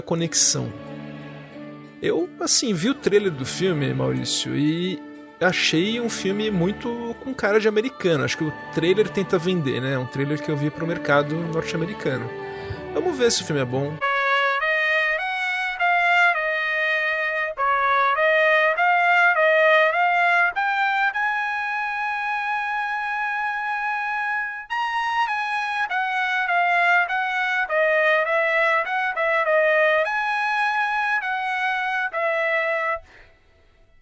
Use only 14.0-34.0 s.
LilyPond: \new Staff \with { instrumentName = "trumpet" } { \time 4/4 \tempo 4 = 101 cis''4 dis''4 fis''4 f''4 | dis''2 cis''4 dis''4 | f''4 dis''4 f''4 g''4 | gis''1~ |
gis''2 ais''4 gis''4 | fis''4 f''4 fis''4 dis''4 | e''4 fis''8 e''8 dis''4 gis''4~ | gis''4 fis''4. e''4. | }